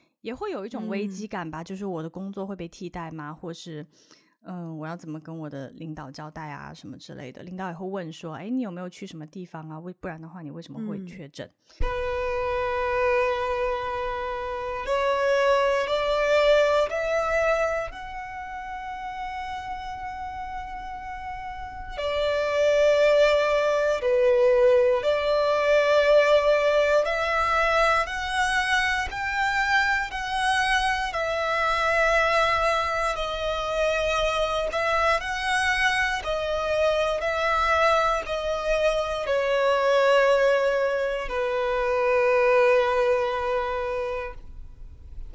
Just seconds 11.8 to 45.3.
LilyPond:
\new Staff \with { instrumentName = "violin" } { \time 4/4 \tempo 4 = 59 b'2. cis''4 | d''4 e''4 fis''2~ | fis''2 d''2 | b'4 d''2 e''4 |
fis''4 g''4 fis''4 e''4~ | e''4 dis''4. e''8 fis''4 | dis''4 e''4 dis''4 cis''4~ | cis''4 b'2. | }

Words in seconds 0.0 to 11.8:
也会有一种危机感吧，嗯、就是我的工作会被替代吗？或是。嗯，我要怎么跟我的领导交代啊，什么之类的？领导也会问说：“哎，你有没有去什么地方啊？为不然的话，你为什么会确诊？”嗯、